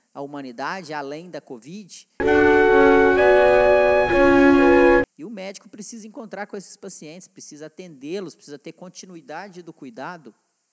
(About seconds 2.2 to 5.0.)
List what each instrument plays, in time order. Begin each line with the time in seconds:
2.20 double bass D4, viola F#4, horn A4, trumpet F#5
2.69 double bass C#4
3.16 double bass B3, horn D5, trumpet G#5
4.08 double bass C#4, viola F4, horn C#5
4.58 horn B4